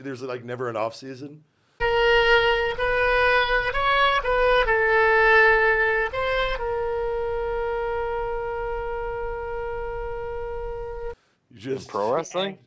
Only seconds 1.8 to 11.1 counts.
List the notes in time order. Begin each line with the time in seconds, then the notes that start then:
1.80 A#4
2.78 B4
3.73 C#5
4.23 B4
4.66 A4
6.12 C5
6.58 A#4